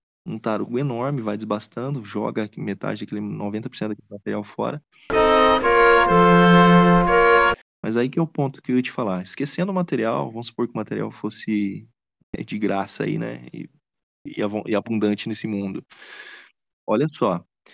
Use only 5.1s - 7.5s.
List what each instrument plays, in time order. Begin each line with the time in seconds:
5.10 cello C4, trombone D#4, clarinet A4, oboe D#5
5.60 cello A#3, trombone F4, clarinet A#4, oboe C#5
6.07 cello F3, clarinet A4, oboe C5
7.06 cello A#3, clarinet A#4, oboe C#5